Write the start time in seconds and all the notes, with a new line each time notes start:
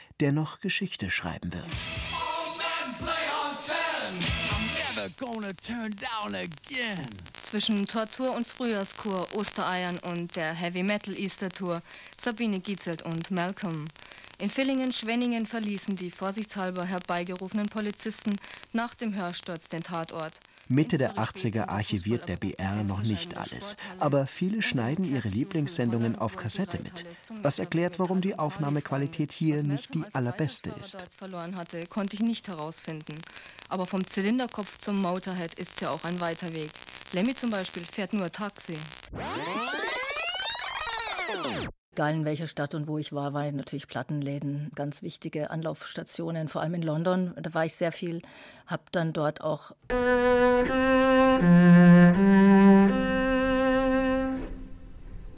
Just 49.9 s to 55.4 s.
49.90 B3
50.68 C4
51.40 F3
52.15 G3
52.89 C4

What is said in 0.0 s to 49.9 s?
der noch Geschichte schreiben wird. Zwischen Tortur und Frühjahrskur, Ostereiern und der Heavy Metal Easter Tour Sabine Giezelt und Malcolm. In Villingen, Schwenningen verließen die vorsichtshalber herbeigerufenen Polizisten nach dem Hörsturz den Tatort. Mitte der 80er archiviert der BR noch nicht alles, aber viele schneiden ihre Lieblingssendungen auf Kassette mit, was erklärt, warum die Aufnahmequalität hier nicht die allerbeste ist. Verloren hatte, konnte ich nicht herausfinden. Aber vom Zylinderkopf zum Motorhead ist ja auch ein weiter Weg. Lemmy zum Beispiel fährt nur Taxi. Egal in welcher Stadt und wo ich war, waren natürlich Plattenläden ganz wichtige Anlaufstationen, vor allem in London. Da war ich sehr viel, habe dann dort auch